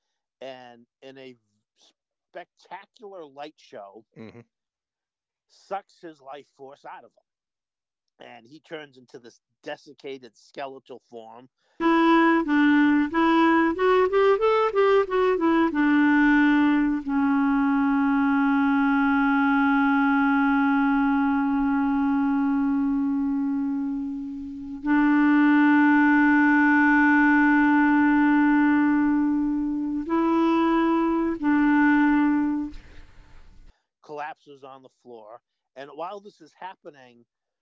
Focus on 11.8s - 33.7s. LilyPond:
\new Staff \with { instrumentName = "clarinet" } { \time 4/4 \tempo 4 = 92 e'4 d'4 e'4 fis'8 g'8 | a'8 g'8 fis'8 e'8 d'2 | cis'1~ | cis'1~ |
cis'1 | d'1~ | d'1 | e'2 d'2 | }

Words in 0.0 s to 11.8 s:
and in a spectacular light show mm-hmm. sucks his life force out of him and he turns into this desiccated skeletal form